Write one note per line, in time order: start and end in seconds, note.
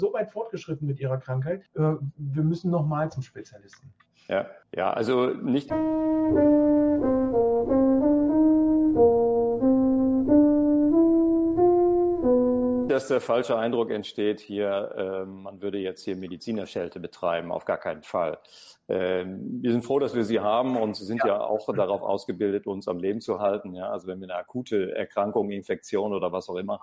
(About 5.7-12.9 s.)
5.70 6.33 D#4
6.35 7.00 D4
7.02 7.32 C4
7.32 7.65 A#3
7.68 8.00 C4
8.00 8.28 D4
8.28 8.93 D#4
8.95 9.60 A#3
9.60 10.25 C4
10.28 10.91 D4
10.91 11.56 E4
11.56 12.22 F4
12.22 12.88 B3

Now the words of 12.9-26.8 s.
dass der falsche Eindruck entsteht hier, äh, man würde jetzt hier Medizinerschelte betreiben, auf gar keinen Fall. Äh, wir sind froh, dass wir sie haben und sie sind ja. ja. auch darauf ausgebildet, uns am Leben zu halten. Ja, also wenn wir eine akute Erkrankung, Infektion oder was auch immer